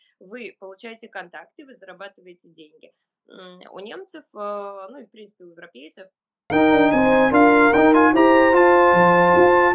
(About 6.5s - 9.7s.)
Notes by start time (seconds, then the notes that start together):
6.50 D#4 A#4 G5
6.72 D4
6.91 C4 C5 G#5
7.30 D4 F4 A#4 F5
7.73 D#4 G5
7.93 F4 G#5
8.12 E4 G4 C5 A#5
8.53 F4 A5
8.93 F3
9.36 F4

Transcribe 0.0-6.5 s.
вы получаете контакты, вы зарабатываете деньги. У немцев, э, ну и в принципе у европейцев,